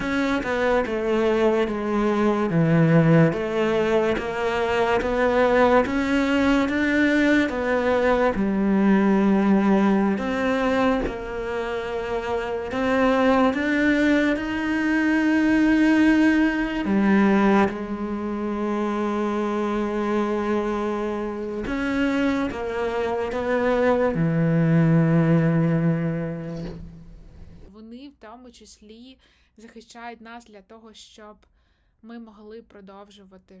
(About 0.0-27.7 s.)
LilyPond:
\new Staff \with { instrumentName = "cello" } { \time 4/4 \tempo 4 = 72 cis'8 b8 a4 gis4 e4 | a4 ais4 b4 cis'4 | d'4 b4 g2~ | g16 c'4 ais2 c'8.~ |
c'16 d'4 dis'2~ dis'8.~ | dis'16 g4 gis2~ gis8.~ | gis2 cis'4 ais4 | b4 e2. | }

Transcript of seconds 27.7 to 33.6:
вони в тому числі захищають нас для того, щоб ми могли продовжувати